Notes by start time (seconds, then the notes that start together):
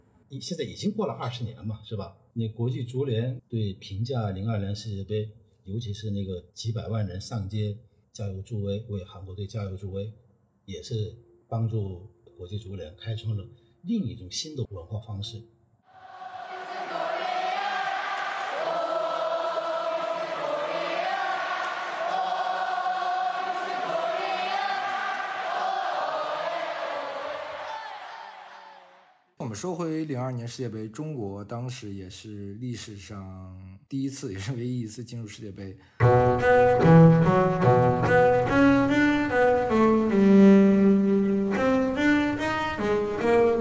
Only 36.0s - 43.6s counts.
36.01 B2
36.40 B3
36.83 E3
37.24 F#3
37.63 B2
38.05 B3
38.49 C#4
38.88 D4
39.30 B3
39.70 A3
40.10 G3
41.56 C4
41.96 D4
42.38 D#4
42.78 G#3
43.20 A#3